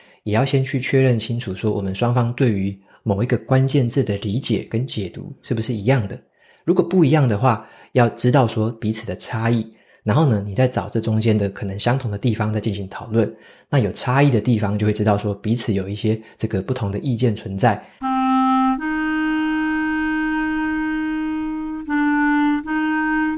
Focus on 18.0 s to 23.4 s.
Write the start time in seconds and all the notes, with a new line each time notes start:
18.01 C4
18.77 D#4
21.86 D4
22.63 D#4